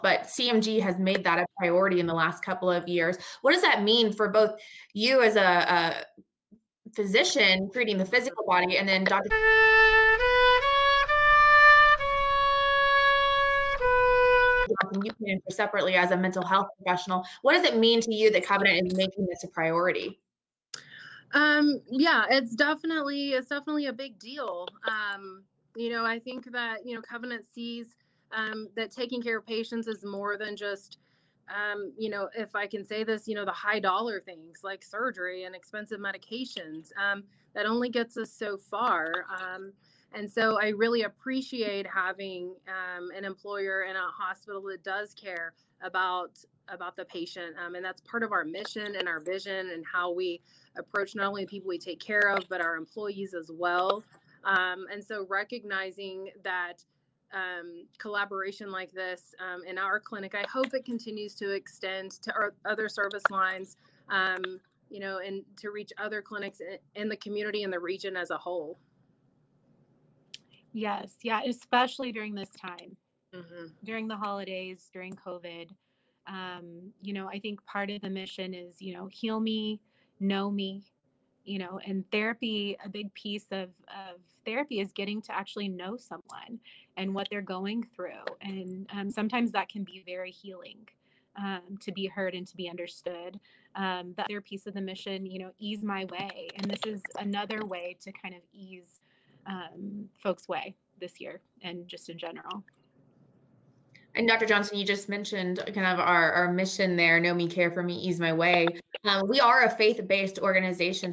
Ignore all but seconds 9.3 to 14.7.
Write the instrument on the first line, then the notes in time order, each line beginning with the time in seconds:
oboe
9.30 A4
10.18 B4
10.61 C#5
11.07 D5
11.99 C#5
13.80 B4